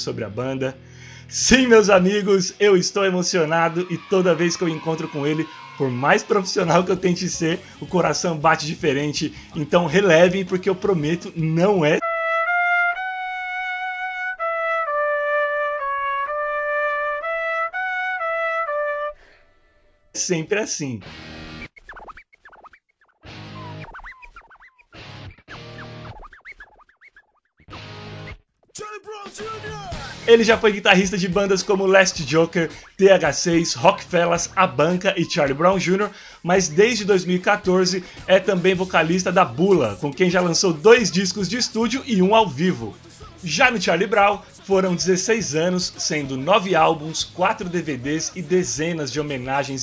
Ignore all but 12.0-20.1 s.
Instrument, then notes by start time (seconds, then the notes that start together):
trumpet
12.00 E5
12.46 F5
12.95 F#5
14.38 E5
14.86 D5
15.79 C#5
16.26 D5
17.21 E5
17.72 F#5
18.19 E5
18.66 D5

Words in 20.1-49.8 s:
sempre assim. Ele já foi guitarrista de bandas como Last Joker, TH6, Rockfellas, A Banca e Charlie Brown Jr., mas desde 2014 é também vocalista da Bula, com quem já lançou dois discos de estúdio e um ao vivo. Já no Charlie Brown, foram 16 anos, sendo 9 álbuns, 4 DVDs e dezenas de homenagens